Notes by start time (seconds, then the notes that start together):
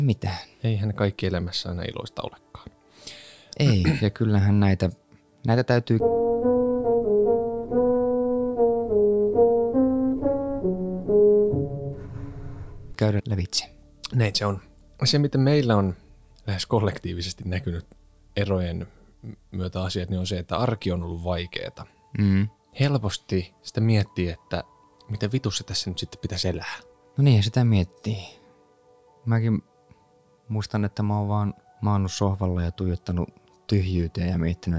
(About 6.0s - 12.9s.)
6.00 A#3
6.42 B3
6.84 A#3
7.04 G#3
7.25 A#3
7.71 B3
8.56 A#3
8.88 G#3
9.34 A#3
9.73 C4
10.21 C#4
10.61 F#3
11.07 G#3
11.51 C#3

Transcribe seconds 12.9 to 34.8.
käydä lävitse. Näin se on. Se, miten meillä on lähes kollektiivisesti näkynyt erojen myötä asiat, niin on se, että arki on ollut vaikeaa. Mm. Helposti sitä miettii, että miten vitussa tässä nyt sitten pitäisi elää. No niin, sitä miettii. Mäkin muistan, että mä oon vaan maannut sohvalla ja tuijottanut tyhjyyteen ja miettinyt,